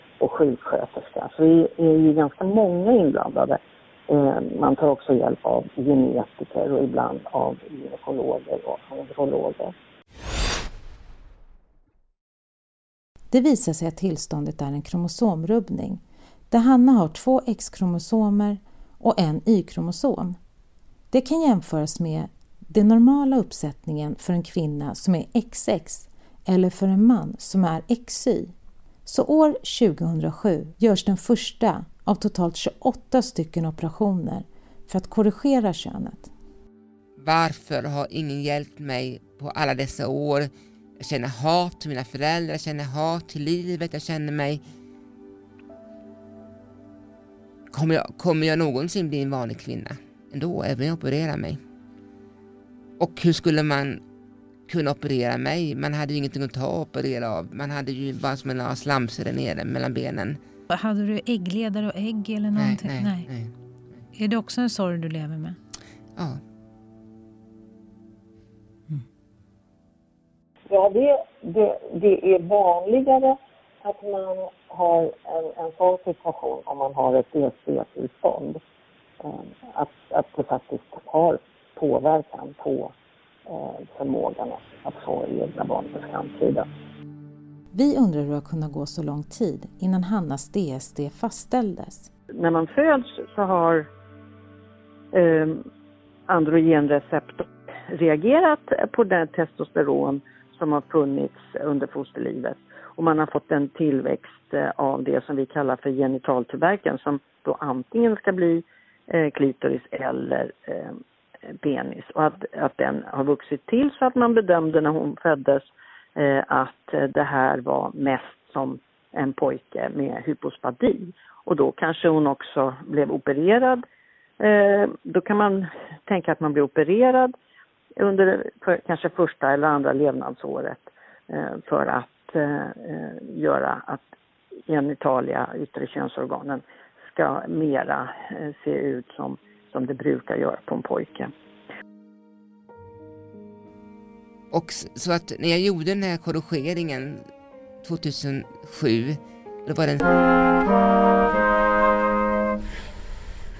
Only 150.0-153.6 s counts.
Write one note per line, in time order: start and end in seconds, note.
150.00 150.64 F3
150.00 150.67 C4
150.00 150.64 F4
150.00 150.67 G#4
150.64 151.28 G3
150.64 151.30 A#3
150.64 152.56 D#4
150.64 151.31 A#4
151.32 152.59 G#3
151.32 152.60 G#3
151.32 152.60 C5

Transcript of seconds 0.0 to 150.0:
och sjuksköterska. Så vi är ju ganska många inblandade. Eh, man tar också hjälp av genetiker och ibland av gynekologer och androloger. Det visar sig att tillståndet är en kromosomrubbning där Hanna har två X-kromosomer och en Y-kromosom. Det kan jämföras med den normala uppsättningen för en kvinna som är XX eller för en man som är XY. Så år 2007 görs den första av totalt 28 stycken operationer för att korrigera könet. Varför har ingen hjälpt mig på alla dessa år? Jag känner hat till mina föräldrar, jag känner hat till livet, jag känner mig... Kommer jag, kommer jag någonsin bli en vanlig kvinna ändå, även om jag opererar mig? Och hur skulle man kunna operera mig? Man hade ju ingenting att ta och operera av. Man hade ju bara som en slamsor där nere mellan benen. Hade du äggledare och ägg eller någonting? Nej, nej, nej. nej. Är det också en sorg du lever med? Ja. Ja, det, det, det är vanligare att man har en, en sån situation om man har ett ESC-tillstånd. Ehm, att, att det faktiskt har påverkan på eh, förmågan att få egna barn för framtiden. Vi undrar hur det har kunnat gå så lång tid innan Hannas DSD fastställdes. När man föds så har eh, androgenreceptor reagerat på det testosteron som har funnits under fosterlivet. Och man har fått en tillväxt eh, av det som vi kallar för genitaltuberkeln som då antingen ska bli eh, klitoris eller eh, penis. Och att, att den har vuxit till så att man bedömde när hon föddes att det här var mest som en pojke med hypospadi. Och då kanske hon också blev opererad. Då kan man tänka att man blir opererad under för, kanske första eller andra levnadsåret för att eh, göra att genitalia, yttre könsorganen, ska mera eh, se ut som, som det brukar göra på en pojke. Och så att när jag gjorde den här korrigeringen 2007, då var den